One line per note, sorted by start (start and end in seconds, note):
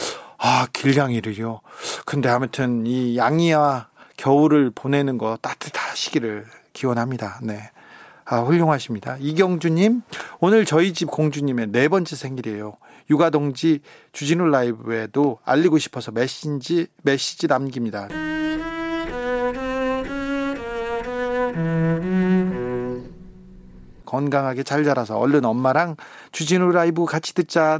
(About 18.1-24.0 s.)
18.10 18.59 D#4
18.59 19.08 E4
19.09 19.55 B3
19.55 20.04 C4
20.07 20.56 C#4
20.56 21.04 A#3
21.04 21.53 B3
21.54 22.01 E3
22.01 22.50 F#3
22.50 23.00 B2